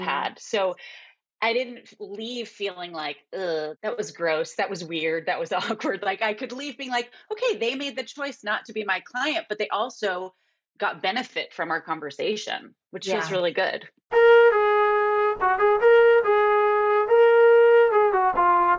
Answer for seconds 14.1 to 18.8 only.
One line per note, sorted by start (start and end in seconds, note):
14.12 14.51 A#4
14.51 15.36 G#4
15.41 15.58 F#4
15.58 15.80 G#4
15.80 16.23 A#4
16.24 17.08 G#4
17.08 17.91 A#4
17.91 18.13 G#4
18.13 18.34 F#4
18.36 18.78 F4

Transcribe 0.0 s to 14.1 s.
had. So I didn't leave feeling like, ugh, that was gross. That was weird. That was awkward. Like I could leave being like, okay, they made the choice not to be my client, but they also got benefit from our conversation, which yeah. feels really good.